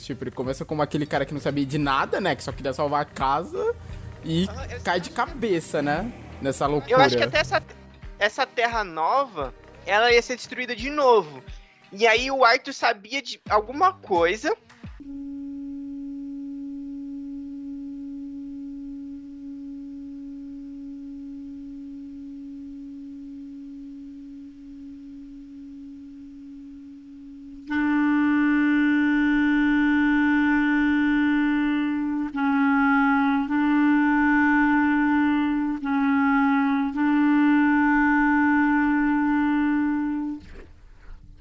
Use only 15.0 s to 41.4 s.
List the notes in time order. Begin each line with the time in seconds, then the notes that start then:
15.00 C#4
27.68 D4
32.33 C#4
33.47 D4
35.81 C#4
36.93 D4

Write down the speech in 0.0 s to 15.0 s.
Tipo, ele começa como aquele cara que não sabia de nada, né? Que só queria salvar a casa e cai de cabeça, né? Nessa loucura. Eu acho que até essa, essa Terra Nova, ela ia ser destruída de novo. E aí o Arthur sabia de alguma coisa,